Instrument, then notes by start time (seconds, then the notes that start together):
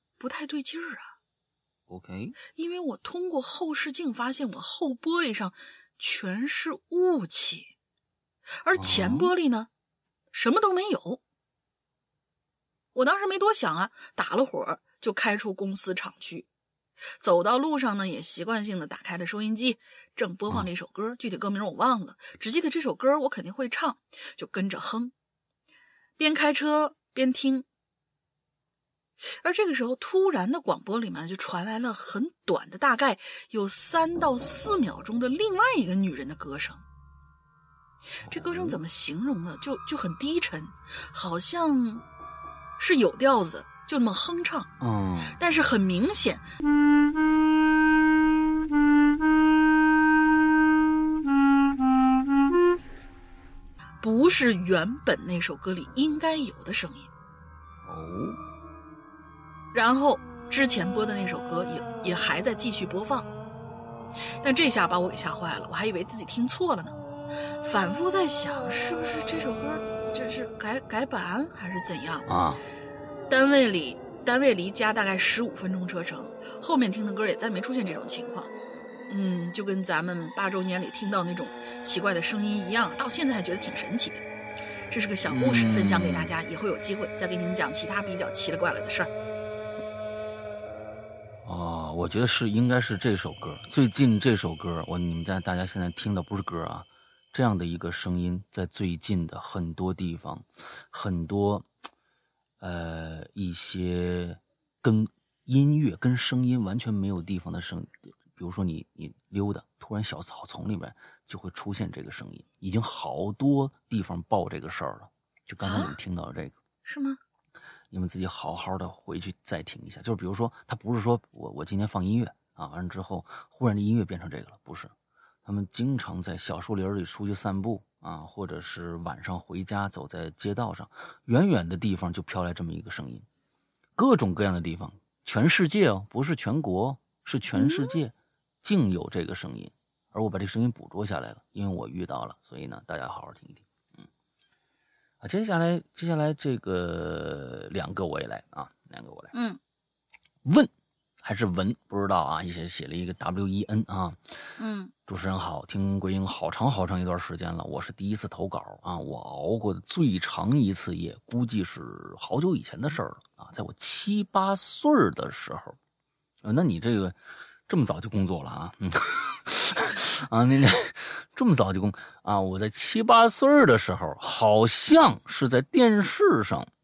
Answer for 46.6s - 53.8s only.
clarinet
46.60 D4
47.12 D#4
48.68 D4
49.17 D#4
51.22 C#4
51.75 C4
52.24 C#4
52.50 F4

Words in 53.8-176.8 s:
不是原本那首歌里应该有的声音。哦。然后之前播的那首歌也也还在继续播放。但这下把我给吓坏了，我还以为自己听错了呢，反复在想是不是这首歌这是改改版还是怎样啊？单位里单位离家大概十五分钟车程，后面听的歌也再没出现这种情况，嗯，就跟咱们八周年里听到那种奇怪的声音一样，到现在还觉得挺神奇的。这是个小故事，分享给大家，以后有机会再给你们讲其他比较奇了怪了的事儿。哦，我觉得是应该是这首歌。最近这首歌，我你们在大家现在听的不是歌啊，这样的一个声音，在最近的很多地方，很多，呃，一些跟音乐、跟声音完全没有地方的声，比如说你你溜达，突然小草丛里面就会出现这个声音，已经好多地方报这个事儿了。就刚才你们听到的这个，是吗？你们自己好好的回去再听一下，就是比如说，他不是说我我今天放音乐啊，完了之后忽然这音乐变成这个了，不是，他们经常在小树林里出去散步啊，或者是晚上回家走在街道上，远远的地方就飘来这么一个声音，各种各样的地方，全世界哦，不是全国，是全世界，竟有这个声音，而我把这声音捕捉下来了，因为我遇到了，所以呢，大家好好听一听。嗯，啊接下来，接下来这个两个我也来啊，两个我来。嗯，问 还是文不知道啊，写写了一个 W E N 啊。嗯，主持人好，听鬼影好长好长一段时间了，我是第一次投稿啊。我熬过的最长一次夜，估计是好久以前的事儿了啊，在我七八岁的时候。呃，那你这个这么早就工作了啊？嗯，啊，那那。这么早就工啊！我在七八岁的时候，好像是在电视上